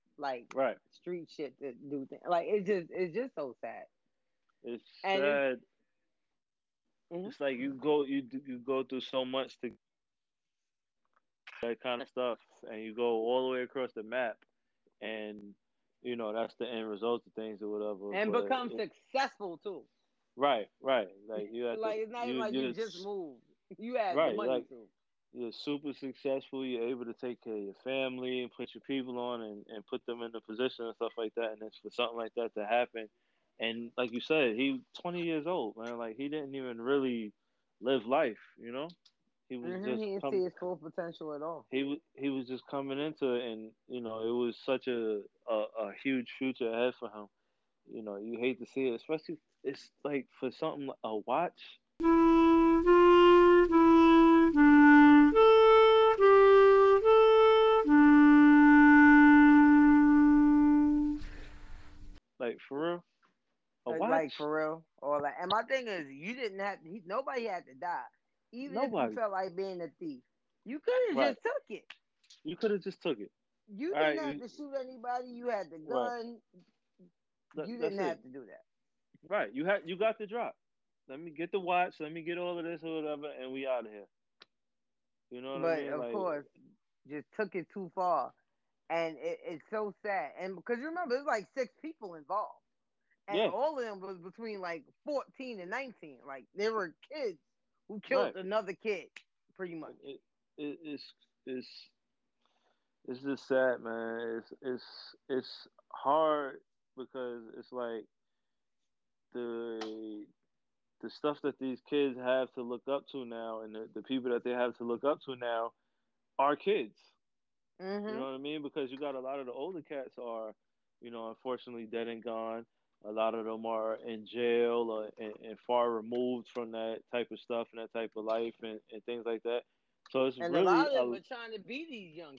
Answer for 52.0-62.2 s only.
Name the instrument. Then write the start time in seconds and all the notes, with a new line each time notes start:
clarinet
52.00 E4
52.83 F4
53.68 E4
54.52 D4
55.32 A4
56.18 G4
57.01 A4
57.84 D4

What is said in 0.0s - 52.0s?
Like Right. street shit to do things. Like it's just it's just so sad. It's And sad. Mhm. It's like you go you you go through so much to that kind of stuff, and you go all the way across the map, and you know that's the end result of things or whatever. And but become it- successful too. right, right. Like you like to, it's not even like you just moved. You had Right, the money like- to. you're super successful. You're able to take care of your family and put your people on and, and put them in a position and stuff like that. And it's for something like that to happen. And like you said, he 20 years old, man. Like he didn't even really live life, you know. He was Mhm, just He didn't com- see his full potential at all. he he was just coming into it, and you know it was such a, a a huge future ahead for him. You know, you hate to see it, especially it's like for something a watch,